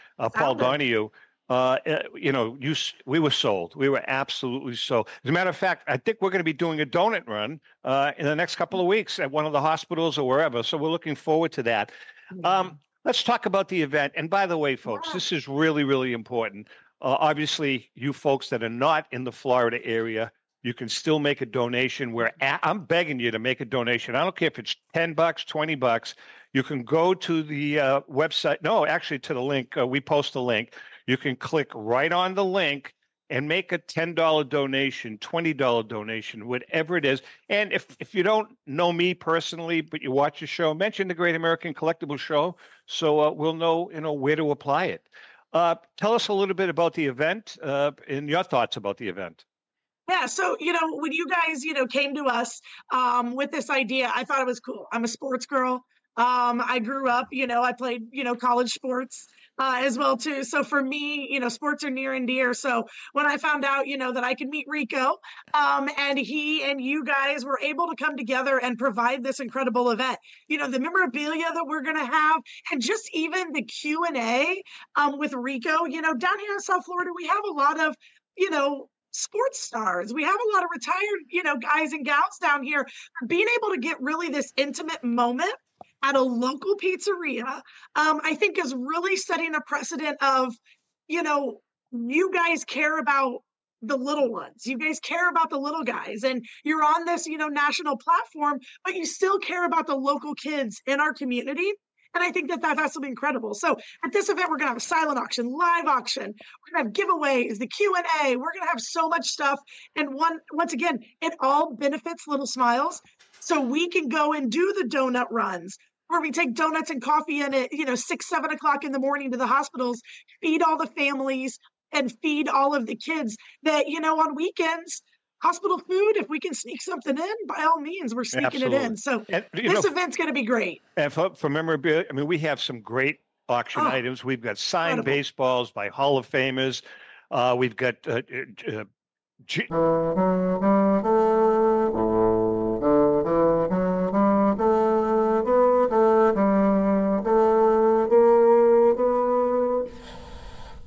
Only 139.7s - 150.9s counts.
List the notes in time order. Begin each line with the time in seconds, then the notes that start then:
139.70 E3
140.14 F#3
140.60 G3
141.02 A3
141.93 A2
142.80 D3
143.23 E3
143.69 F#3
144.11 G3
144.57 A3
145.44 B3
145.89 A3
146.34 G3
147.23 A3
148.09 A#3
148.95 B3